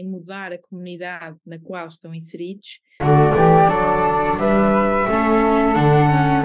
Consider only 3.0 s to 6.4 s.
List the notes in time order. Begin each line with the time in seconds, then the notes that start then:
3.00 D3 A3 F#4 D5
3.34 E3 G4
3.67 F#3 D4 A4
4.37 G3 B4 E5
5.08 A3 C#4 A4
5.74 D3 D4 F#5
6.09 C#4